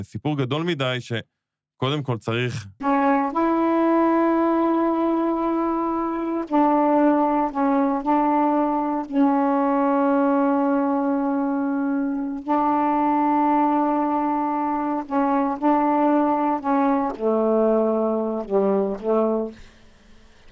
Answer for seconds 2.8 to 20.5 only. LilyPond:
\new Staff \with { instrumentName = "saxophone" } { \time 4/4 \tempo 4 = 115 cis'4 e'2.~ | e'2. d'4~ | d'4 cis'4 d'2 | cis'1~ |
cis'2~ cis'8 d'4.~ | d'2.~ d'8 cis'8~ | cis'8 d'2 cis'4 a8~ | a2 g4 a4 | }